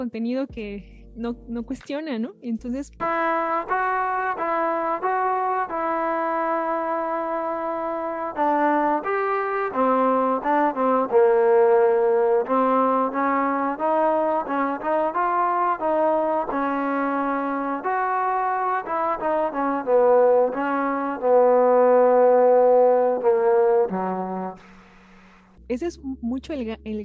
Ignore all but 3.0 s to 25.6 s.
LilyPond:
\new Staff \with { instrumentName = "trombone" } { \time 4/4 \tempo 4 = 89 e'4 fis'4 e'4 fis'4 | e'1 | d'4 g'4 c'4 d'8 c'8 | ais2 c'4 cis'4 |
dis'4 cis'8 dis'8 f'4 dis'4 | cis'2 fis'4. e'8 | dis'8 cis'8 b4 cis'4 b4~ | b2 ais4 fis4 | }